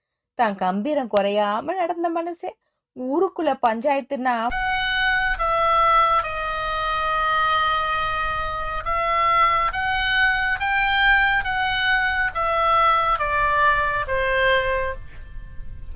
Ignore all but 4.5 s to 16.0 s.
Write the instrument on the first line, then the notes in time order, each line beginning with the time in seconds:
oboe
4.50 F#5
5.38 E5
6.22 D#5
8.84 E5
9.72 F#5
10.59 G5
11.44 F#5
12.34 E5
13.18 D5
14.07 C5